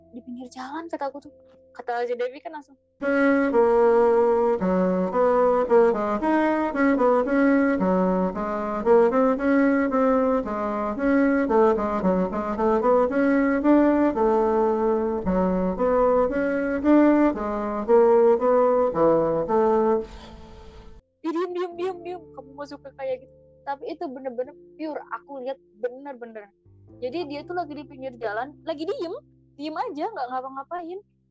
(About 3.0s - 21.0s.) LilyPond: \new Staff \with { instrumentName = "bassoon" } { \time 4/4 \tempo 4 = 113 cis'4 ais2 fis4 | b4 ais8 gis8 dis'4 cis'8 b8 | cis'4 fis4 gis4 ais8 c'8 | cis'4 c'4 gis4 cis'4 |
a8 gis8 fis8 gis8 a8 b8 cis'4 | d'4 a2 fis4 | b4 cis'4 d'4 gis4 | ais4 b4 e4 a4 | }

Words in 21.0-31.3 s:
"Ih, diem diem diem diem. Kamu masuk ke kayak gitu. Tapi itu bener-bener pure aku lihat bener-bener. Jadi dia tuh lagi di pinggir jalan lagi diem diem aja nggak ngapa-ngapain.